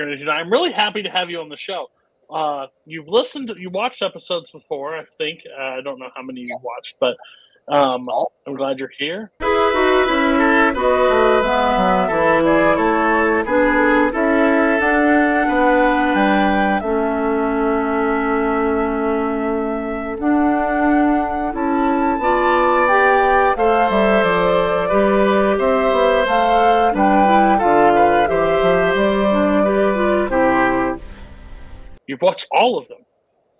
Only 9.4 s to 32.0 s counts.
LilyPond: <<
  \new Staff \with { instrumentName = "flute" } { \time 4/4 \tempo 4 = 89 e''2 dis''4 e''4~ | e''8 d''8 cis''4 b'8 a'8 e''4 | fis''2 g''4 e''4~ | e''1 |
fis''2 a''2 | g''4 f''8 e''8 d''2 | e''4 f''4 g''4 f''4 | e''4 d''2 c''4 | }
  \new Staff \with { instrumentName = "oboe" } { \time 4/4 b'4. a'8 b'2 | a'8 gis'8 a'4 gis'4 a'4~ | a'4 b'2 a'4~ | a'1~ |
a'2. d''4~ | d''4 c''2 b'4 | c''2 b'4 a'8 b'8 | c''2 b'4 g'4 | }
  \new Staff \with { instrumentName = "clarinet" } { \time 4/4 gis'8 fis'8 e'4 fis'4 b4 | e'2 d'4 e'4 | d'2. cis'4~ | cis'1 |
d'2 e'4 f'4 | g'4 a'2 g'4~ | g'4 a'4 d'8 e'8 f'4 | g'4. d'8 g'8 f'8 e'4 | }
  \new Staff \with { instrumentName = "bassoon" } { \time 4/4 e'8 dis'8 cis'4 b8 a8 gis8 fis8 | e4 a4 b4 cis'4 | d'4 b4 g4 a4~ | a1 |
d'2 cis'4 b4~ | b4 a8 g8 f4 g4 | c'8 b8 a4 g4 d4 | e8 f8 g2 c4 | }
>>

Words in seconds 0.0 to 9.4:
going to do tonight? I'm really happy to have you on the show. Uh, you've listened, to, you watched episodes before, I think. Uh, I don't know how many you've watched, but um, I'm glad you're here.